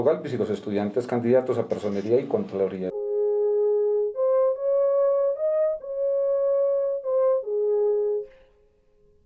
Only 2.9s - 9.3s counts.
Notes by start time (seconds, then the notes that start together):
2.90 G#4
4.14 C5
4.55 C#5
5.36 D#5
5.80 C#5
7.03 C5
7.42 G#4